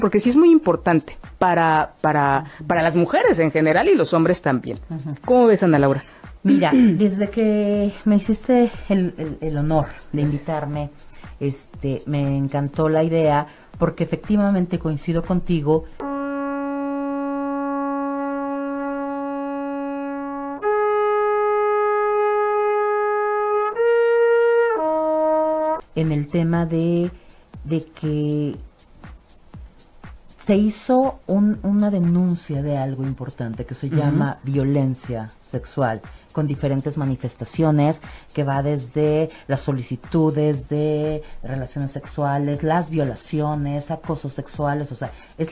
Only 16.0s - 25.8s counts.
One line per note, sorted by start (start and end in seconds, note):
16.00 20.61 C#4
20.61 23.72 G#4
23.75 24.76 A#4
24.76 25.79 D#4